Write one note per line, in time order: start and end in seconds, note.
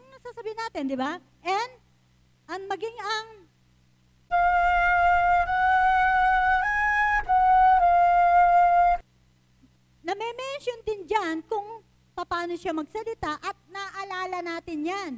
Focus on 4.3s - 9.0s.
4.31 5.46 F5
5.46 6.62 F#5
6.62 7.20 G#5
7.26 7.79 F#5
7.79 8.97 F5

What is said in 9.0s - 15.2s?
name-mention din dyan kung paano siya magsalita at naalala natin yan.